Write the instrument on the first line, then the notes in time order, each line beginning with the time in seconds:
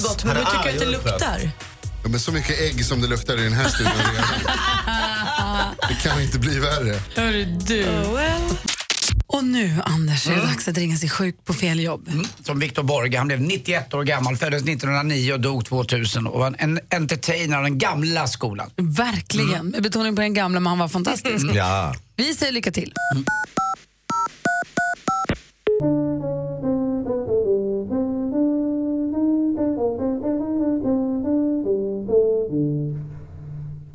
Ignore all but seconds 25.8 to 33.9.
tuba
25.80 D4
26.19 C#4
26.62 C4
27.05 B3
27.26 A3
27.44 G3
27.90 C4
28.31 D4
29.12 D#4
29.57 D4
29.77 A#3
29.98 C4
30.22 D4
30.39 D#4
30.59 D4
30.83 C4
31.23 D4
31.64 G3
32.08 A3
32.49 D3